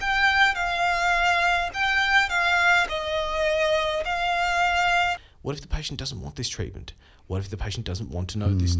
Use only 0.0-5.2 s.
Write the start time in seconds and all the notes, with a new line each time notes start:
0.00 G5
0.55 F5
1.73 G5
2.29 F5
2.88 D#5
4.04 F5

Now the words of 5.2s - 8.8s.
what if the patient doesn't want this treatment? What if the patient doesn't want to know this hmm.